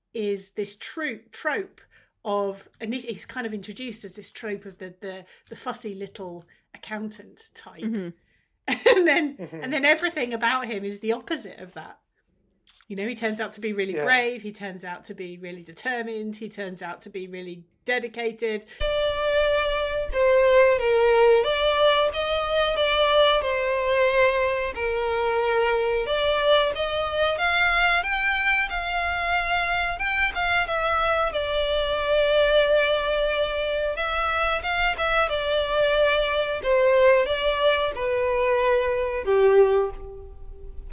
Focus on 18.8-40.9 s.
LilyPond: \new Staff \with { instrumentName = "violin" } { \time 4/4 \tempo 4 = 91 d''2 c''4 ais'4 | d''4 dis''4 d''4 c''4~ | c''4 ais'2 d''4 | dis''4 f''4 g''4 f''4~ |
f''4 g''8 f''8 e''4 d''4~ | d''2. e''4 | f''8 e''8 d''2 c''4 | d''4 b'2 g'4 | }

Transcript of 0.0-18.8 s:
is this trope trope of and he's kind of introduced as this trope of the the, the fussy little accountant type. Mm-hmm. And then mm-hmm. and then everything about him is the opposite of that you know he turns out to be really Yeah. brave he turns out to be really determined he turns out to be really dedicated